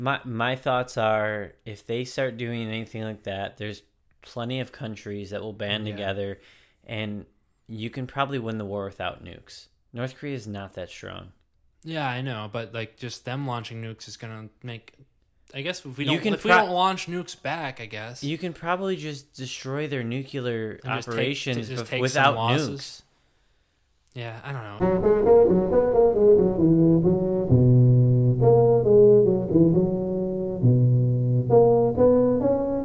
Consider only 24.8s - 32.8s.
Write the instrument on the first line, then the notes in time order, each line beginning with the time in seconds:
tuba
24.80 F#3
25.02 G#3
25.25 A#3
25.48 F#3
25.71 B3
25.93 A#3
26.14 G#3
26.37 F#3
26.58 E3
27.03 F#3
27.49 B2
28.41 A#3
28.83 G#3
29.25 F#3
29.50 E3
29.74 F#3
30.62 B2
31.49 A#3
31.97 B3
32.40 C#4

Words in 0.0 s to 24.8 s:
My my thoughts are if they start doing anything like that, there's plenty of countries that will band Yeah. together, and you can probably win the war without nukes. North Korea is not that strong. Yeah, I know, but like just them launching nukes is gonna make. I guess if we don't, if we don't launch nukes back, I guess You can probably just destroy their nuclear And take- operations bef- take without nukes. Yeah, I don't know.